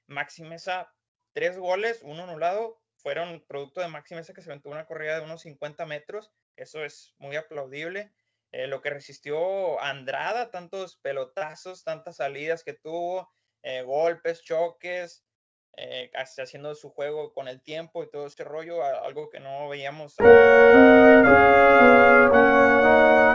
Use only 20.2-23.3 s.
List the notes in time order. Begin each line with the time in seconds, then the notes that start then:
20.20 A#3 A#4 C#5 F#5
20.73 C4 D#5
21.23 C#4 G#4 C#5 F5
21.79 B3
22.30 A#3 C#4 F#5
22.82 D#4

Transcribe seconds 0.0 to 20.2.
Maxi Mesa tres goles, uno anulado, fueron producto de Maxi Mesa que se aventó una corrida de unos 50 metros. Eso es muy aplaudible. Eh, lo que resistió Andrada, tantos pelotazos, tantas salidas que tuvo, eh, golpes, choques, eh, haciendo su juego con el tiempo y todo ese rollo, algo que no veíamos